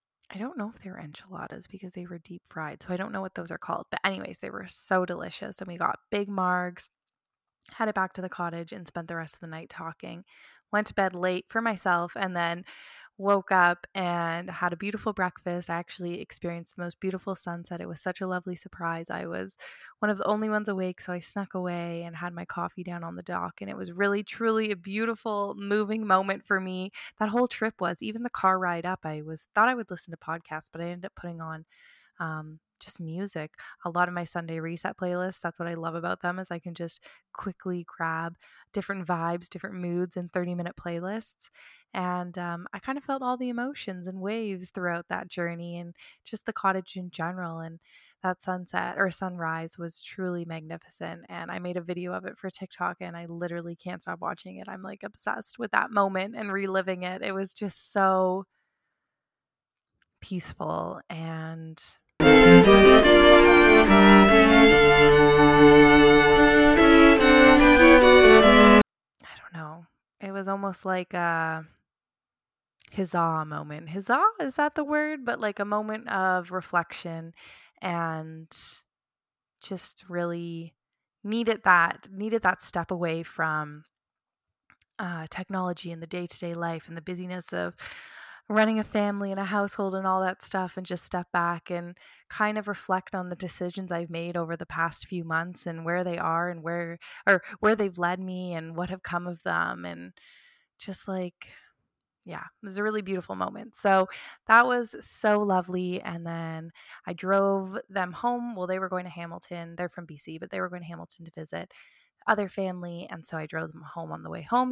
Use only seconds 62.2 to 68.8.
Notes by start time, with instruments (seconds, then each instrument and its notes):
62.20 cello D#3, viola C4, violin A4 F5
62.44 cello F3
62.63 cello G3, viola A#3, violin G4 D#5
62.82 cello A3, viola C4
63.01 cello A#3, viola D4, violin F4 D5
63.44 violin G5
63.65 cello A3
63.85 cello G3, violin A#4 E5
64.29 cello A3, viola C#4, violin A4
64.49 violin F5
64.69 cello D3, viola D4
65.11 violin F#5
66.36 cello D4
66.76 cello C#4, viola E4, violin E5
67.18 cello C4, viola D4, violin F#5
67.58 cello B3, violin B4 G5
67.79 viola E4, violin C#5
68.00 viola F#4, violin D5 F#5
68.22 cello A3
68.41 cello G#3, viola B3, violin E5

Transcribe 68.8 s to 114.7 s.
I don't know. It was almost like a huzzah moment. Huzzah, is that the word? But like a moment of reflection and just really needed that needed that step away from uh, technology and the day-to-day life and the busyness of running a family and a household and all that stuff and just step back and kind of reflect on the decisions I've made over the past few months and where they are and where or where they've led me and what have come of them and just like yeah, it was a really beautiful moment. So that was so lovely. And then I drove them home. Well, they were going to Hamilton. They're from BC, but they were going to Hamilton to visit other family. And so I drove them home on the way home.